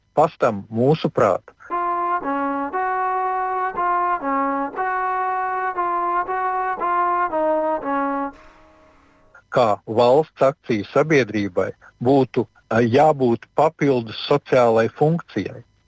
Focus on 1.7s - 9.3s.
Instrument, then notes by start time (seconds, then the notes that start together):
trombone
1.70 F4
2.23 C#4
2.72 F#4
3.76 F4
4.20 C#4
4.77 F#4
5.75 F4
6.26 F#4
6.79 F4
7.30 D#4
7.82 C#4